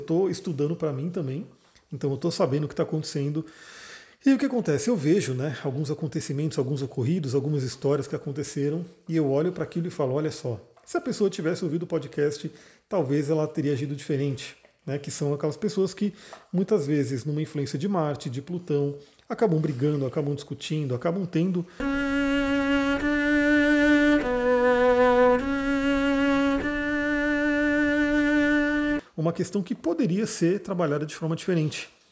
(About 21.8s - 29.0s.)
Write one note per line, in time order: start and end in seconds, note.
21.80 23.00 C#4
23.01 24.21 D4
24.21 25.39 B3
25.39 26.59 C#4
26.62 28.99 D4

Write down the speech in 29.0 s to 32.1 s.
uma questão que poderia ser trabalhada de forma diferente.